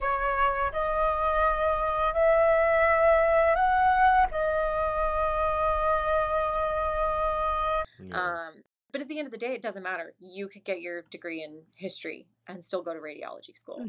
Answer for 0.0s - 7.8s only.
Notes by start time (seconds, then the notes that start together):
0.00 C#5
0.72 D#5
2.13 E5
3.55 F#5
4.31 D#5